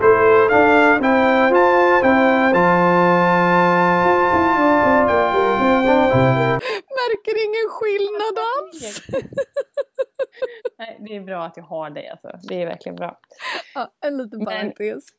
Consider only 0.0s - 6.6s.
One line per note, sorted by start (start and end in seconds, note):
0.00 0.52 A3
0.00 0.49 E4
0.00 1.02 A4
0.00 0.48 C5
0.48 1.00 D4
0.48 0.99 F5
0.55 0.99 D4
0.99 1.50 C4
0.99 1.51 E4
0.99 4.58 C5
0.99 1.53 G5
1.50 2.01 F4
1.50 2.02 A5
2.01 2.53 C4
2.01 2.51 E4
2.01 2.53 G5
2.53 4.04 F3
2.53 5.84 F4
2.53 5.07 A5
4.04 4.30 F4
4.32 4.55 E4
4.55 4.81 D4
4.55 5.33 D5
4.83 5.09 C4
5.07 5.32 A#3
5.07 6.59 G5
5.32 5.58 G3
5.32 5.59 A#4
5.58 6.09 C4
5.58 6.35 C5
5.86 6.09 D4
6.09 6.59 C3
6.09 6.59 E4
6.35 6.59 A#4